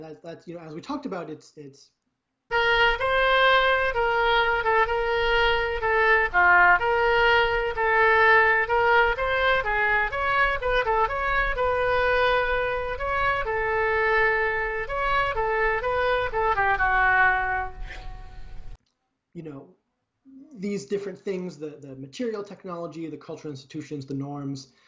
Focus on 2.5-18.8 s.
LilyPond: \new Staff \with { instrumentName = "oboe" } { \time 4/4 \tempo 4 = 126 ais'4 c''2 ais'4~ | ais'8 a'8 ais'2 a'4 | f'4 ais'2 a'4~ | a'4 ais'4 c''4 gis'4 |
cis''4 b'8 a'8 cis''4 b'4~ | b'2 cis''4 a'4~ | a'2 cis''4 a'4 | b'4 a'8 g'8 fis'2 | }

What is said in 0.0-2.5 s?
That's that's you know as we talked about, it's it's